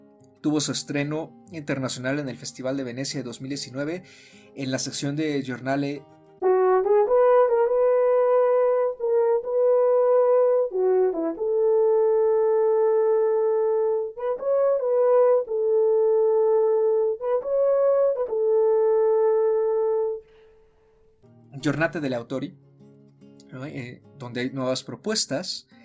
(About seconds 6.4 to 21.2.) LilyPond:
\new Staff \with { instrumentName = "horn" } { \time 4/4 \tempo 4 = 139 fis'4 gis'8 b'4 ais'8 b'4~ | b'2 ais'4 b'4~ | b'2 fis'4 e'8 a'8~ | a'1~ |
a'2 b'8 cis''4 b'8~ | b'4 a'2.~ | a'4 b'8 cis''4.~ cis''16 b'16 a'8~ | a'1 | }